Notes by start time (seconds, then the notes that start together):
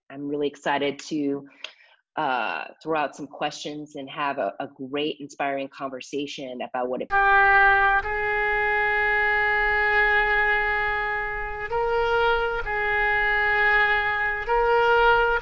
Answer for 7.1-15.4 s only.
7.10 G4
8.03 G#4
11.70 A#4
12.65 G#4
14.47 A#4